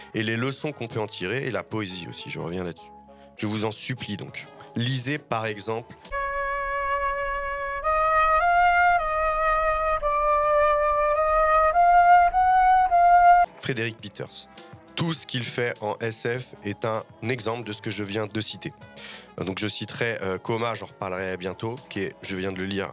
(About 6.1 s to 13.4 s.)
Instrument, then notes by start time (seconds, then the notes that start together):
flute
6.11 C#5
7.82 D#5
8.40 F5
8.98 D#5
10.01 D5
11.14 D#5
11.72 F5
12.31 F#5
12.89 F5